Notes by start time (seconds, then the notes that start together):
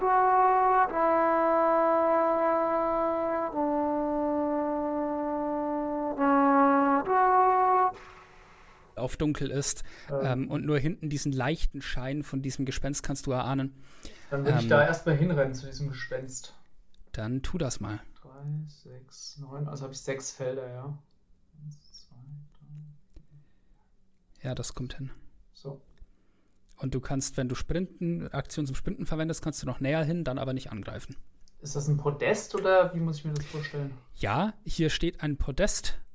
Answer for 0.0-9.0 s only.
0.00 F#4
0.89 E4
3.52 D4
6.16 C#4
7.05 F#4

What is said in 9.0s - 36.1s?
auf dunkel ist. Ähm. Ähm, und nur hinten diesen leichten Schein von diesem Gespenst kannst du erahnen. dann würde ich Ähm. da erstmal hinrennen zu diesem Gespenst. Dann tu das mal. 3, 6, 9, also habe ich sechs Felder, ja. Eins, zwei, drei, Ja, das kommt hin. so. Und du kannst, wenn du Sprinten, Aktion zum Sprinten verwendest, kannst du noch näher hin, dann aber nicht angreifen. Ist das ein Podest oder wie muss ich mir das vorstellen? Ja, hier steht ein Podest,